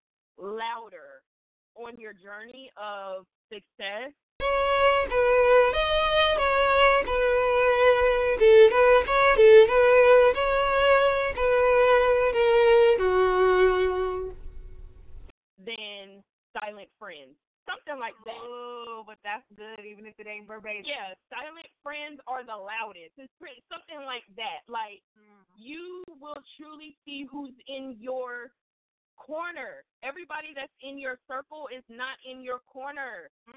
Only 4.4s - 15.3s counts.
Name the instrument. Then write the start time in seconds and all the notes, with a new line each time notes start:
violin
4.40 C#5
5.10 B4
5.73 D#5
6.37 C#5
7.06 B4
8.39 A4
8.71 B4
9.06 C#5
9.36 A4
9.67 B4
10.34 C#5
11.36 B4
12.32 A#4
12.98 F#4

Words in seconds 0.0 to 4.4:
louder on your journey of success